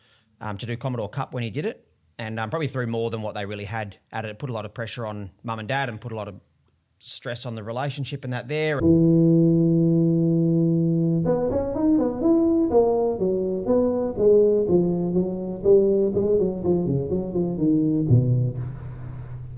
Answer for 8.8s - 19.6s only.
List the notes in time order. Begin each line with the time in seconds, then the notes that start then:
8.80 E3
11.25 B3
11.50 C#4
11.74 D#4
11.98 B3
12.21 E4
12.70 A#3
13.18 F#3
13.66 B3
14.17 G#3
14.68 F3
15.13 F#3
15.64 G3
16.14 G#3
16.38 F#3
16.64 F3
16.86 C#3
17.09 F#3
17.33 F3
17.58 D#3
18.09 B2